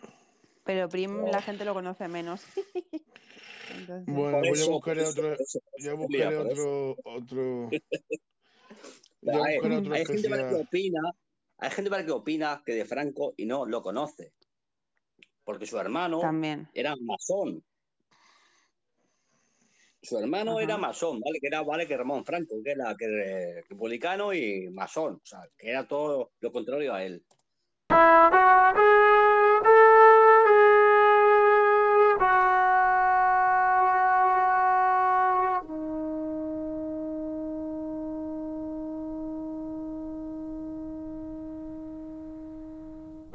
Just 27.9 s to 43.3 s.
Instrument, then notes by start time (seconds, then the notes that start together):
trombone
27.90 E4
28.32 F#4
28.75 G#4
29.64 A4
30.45 G#4
32.19 F#4
35.61 D#4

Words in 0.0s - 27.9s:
Pero Prim la gente lo conoce menos. Entonces, Bueno, buscaré por eso, otro, ya buscaré otro, otro. Ya Pero, a ver, buscaré otro hay gente para que opina, hay gente para que opina que de Franco y no lo conoce. Porque su hermano también. era masón. Su hermano Ajá. era masón, ¿vale? Que era, vale, que Ramón Franco, que era que, republicano y masón. O sea, que era todo lo contrario a él.